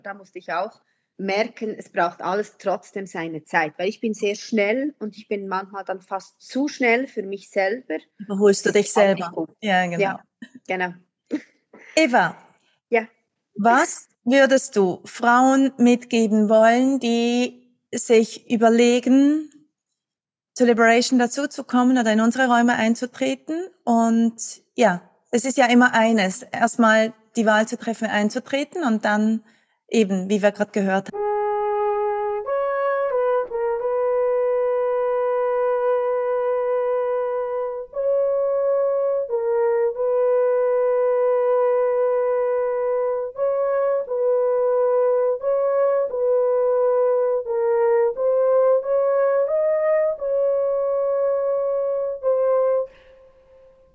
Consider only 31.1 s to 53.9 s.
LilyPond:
\new Staff \with { instrumentName = "horn" } { \time 4/4 \tempo 4 = 88 gis'2 cis''4 b'8 ais'8 | b'1~ | b'2 cis''2 | ais'4 b'2.~ |
b'2 cis''4 b'4~ | b'4 cis''4 b'2 | ais'4 c''4 cis''4 dis''4 | cis''2. c''4 | }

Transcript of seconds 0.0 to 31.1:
da musste ich auch merken, es braucht alles trotzdem seine Zeit, weil ich bin sehr schnell und ich bin manchmal dann fast zu schnell für mich selber. Überholst du dich selber? Ja, genau. Ja, genau. Eva, ja. was würdest du Frauen mitgeben wollen, die sich überlegen, zur Liberation dazuzukommen oder in unsere Räume einzutreten. Und ja, es ist ja immer eines, erstmal die Wahl zu treffen, einzutreten und dann eben, wie wir gerade gehört